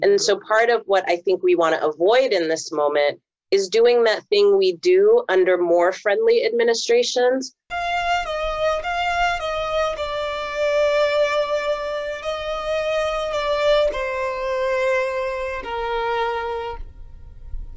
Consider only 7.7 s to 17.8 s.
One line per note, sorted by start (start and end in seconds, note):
7.70 8.26 F5
8.26 8.82 D#5
8.83 9.39 F5
9.39 9.95 D#5
9.96 12.22 D5
12.22 13.32 D#5
13.32 13.89 D5
13.92 15.62 C5
15.63 16.76 A#4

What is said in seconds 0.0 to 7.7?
And so part of what I think we want to avoid in this moment is doing that thing we do under more friendly administrations